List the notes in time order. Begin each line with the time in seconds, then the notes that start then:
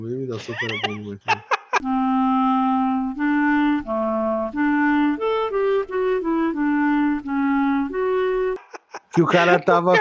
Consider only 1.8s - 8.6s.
1.80 C4
3.15 D4
3.83 A3
4.52 D4
5.18 A4
5.50 G4
5.88 F#4
6.20 E4
6.53 D4
7.23 C#4
7.89 F#4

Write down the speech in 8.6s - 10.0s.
Que o cara tava